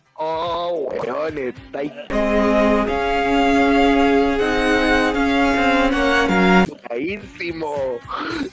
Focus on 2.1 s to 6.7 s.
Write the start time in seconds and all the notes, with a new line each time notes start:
2.10 G#3 C4 G#4 D#5
2.87 C#4 F5
4.38 C4 D#4 F#5
5.14 C#4 F5
5.56 C4
5.91 A#3 C#5 F#5
6.28 F#3 A#4 F5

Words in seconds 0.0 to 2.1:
oh, weón, estáis